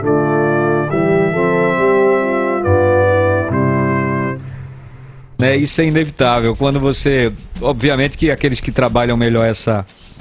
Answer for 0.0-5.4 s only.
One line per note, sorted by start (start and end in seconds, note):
0.00 0.88 D3
0.00 0.87 A3
0.00 0.88 F4
0.00 0.90 D5
0.88 1.34 E3
0.88 1.32 G3
0.88 1.32 G4
0.88 2.63 E5
1.32 1.76 F3
1.32 2.61 C4
1.32 1.75 A4
1.76 2.63 G3
1.76 2.20 G4
2.20 3.07 F4
2.61 3.50 G2
2.61 3.47 B3
2.61 3.50 D5
3.08 4.38 E4
3.49 4.37 C3
3.49 4.36 G3
3.49 4.39 C5